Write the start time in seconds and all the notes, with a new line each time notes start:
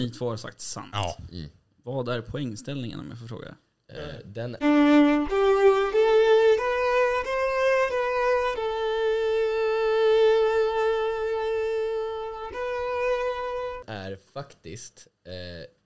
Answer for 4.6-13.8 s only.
4.61 D4
5.29 G4
5.92 A4
6.58 B4
7.25 C5
7.90 B4
8.55 A4
12.53 B4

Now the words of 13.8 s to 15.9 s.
är faktiskt eh,